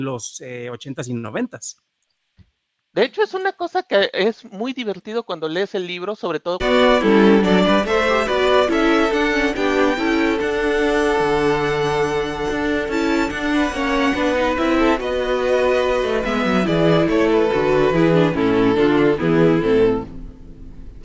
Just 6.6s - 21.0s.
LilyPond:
<<
  \new Staff \with { instrumentName = "violin" } { \time 4/4 \tempo 4 = 143 d''4 a'4 d''4 e''4 | d''4 e''4 fis''4 g''4~ | g''4 fis''2.~ | fis''2. a''4 |
fis''2. e''4 | dis''2. e''4 | d''4 cis''8 b'2~ b'8 | a'2 gis'4 a'4 | }
  \new Staff \with { instrumentName = "violin" } { \time 4/4 fis'4 e'4 a'8 b'8 c''4 | b'4 a'2 g'4 | a'1~ | a'1~ |
a'8 b'8 cis''4 b'4. a'8 | b'1 | gis'4 a'2 gis'4 | e'4 f'4 e'2 | }
  \new Staff \with { instrumentName = "viola" } { \time 4/4 b4 cis'4 d'4 a'8 g'8 | fis'4 e'4 d'8 cis'8 d'4 | e'4 d'2.~ | d'2. e'4 |
d'4 cis'4 d'8 dis'8 e'4 | fis'2. b4 | e'2 fis'4 e'8 d'8 | cis'4 d'4 b4 c'4 | }
  \new Staff \with { instrumentName = "cello" } { \time 4/4 b4 g4 fis8 g8 a4 | b4 cis'4 d'4 b4 | cis'4 d'2 d4~ | d2 d'4 cis'4 |
d'4 ais4 b4 c'4 | b2~ b8 a8 gis8 fis8 | e4 a4 d4 e4 | a,4 d4 e4 a,4 | }
>>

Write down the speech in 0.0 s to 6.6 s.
los eh, 80s y 90s. De hecho, es una cosa que es muy divertido cuando lees el libro, sobre todo